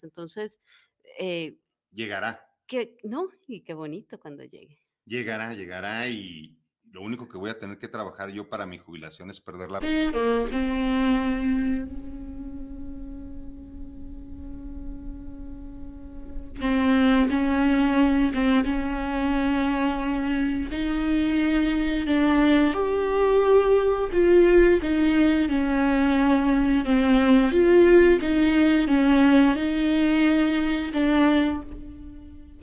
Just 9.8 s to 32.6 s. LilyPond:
\new Staff \with { instrumentName = "viola" } { \time 4/4 \tempo 4 = 88 dis'8 ais8 c'2 cis'4~ | cis'1~ | cis'2 c'4 cis'4~ | cis'8 c'8 cis'2. |
dis'2 d'4 g'4~ | g'4 f'4 dis'4 cis'4~ | cis'4 c'4 f'4 dis'4 | cis'4 dis'2 d'4 | }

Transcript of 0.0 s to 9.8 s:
Entonces, eh, llegará. Que, no, y qué bonito cuando llegue. Llegará, llegará y, lo único que voy a tener que trabajar yo para mi jubilación es perder la